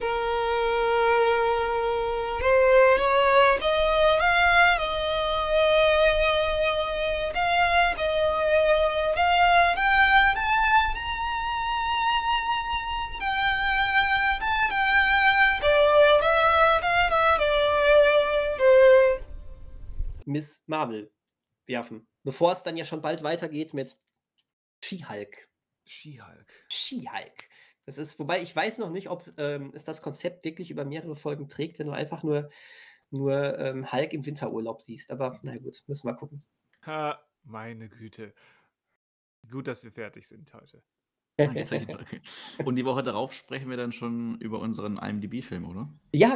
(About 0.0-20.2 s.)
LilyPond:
\new Staff \with { instrumentName = "violin" } { \time 4/4 \tempo 4 = 100 ais'1 | c''4 cis''4 dis''4 f''4 | dis''1~ | dis''16 f''4 dis''2 f''8.~ |
f''16 g''4 a''4 ais''4.~ ais''16~ | ais''2 g''2 | a''8 g''4. d''4 e''4 | f''8 e''8 d''2 c''4 | }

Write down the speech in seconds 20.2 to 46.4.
Miss Marvel werfen. Bevor es dann ja schon bald weitergeht mit She-Hulk. She-Hulk. She-Hulk. Das ist, wobei ich weiß noch nicht, ob ähm, es das Konzept wirklich über mehrere Folgen trägt, wenn du einfach nur, nur ähm, Hulk im Winterurlaub siehst. Aber na gut, müssen wir gucken. Ha, meine Güte. Gut, dass wir fertig sind heute. Und die Woche darauf sprechen wir dann schon über unseren IMDb-Film, oder? ja,